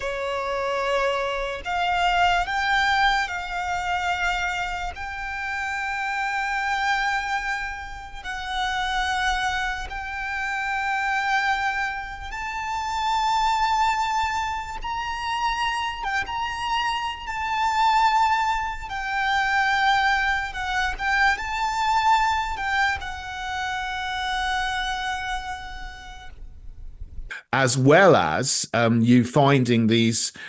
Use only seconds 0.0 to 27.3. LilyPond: \new Staff \with { instrumentName = "violin" } { \time 4/4 \tempo 4 = 73 cis''2 f''4 g''4 | f''2 g''2~ | g''2 fis''2 | g''2. a''4~ |
a''2 ais''4. g''16 ais''16~ | ais''4 a''2 g''4~ | g''4 fis''8 g''8 a''4. g''8 | fis''1 | }